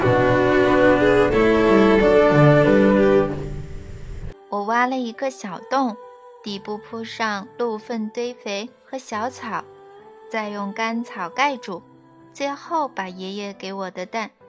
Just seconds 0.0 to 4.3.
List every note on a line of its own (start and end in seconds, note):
0.00 0.64 B2
0.00 1.32 D4
0.00 0.99 F#4
0.00 1.31 B4
0.64 1.30 B3
0.99 1.31 G#4
1.31 1.65 A3
1.31 1.98 E4
1.31 2.95 A4
1.31 1.97 C#5
1.66 1.99 G3
1.99 2.31 F#3
1.99 3.33 D4
1.99 2.64 D5
2.31 2.64 D3
2.64 3.30 G3
2.64 3.30 B4
2.96 3.29 G4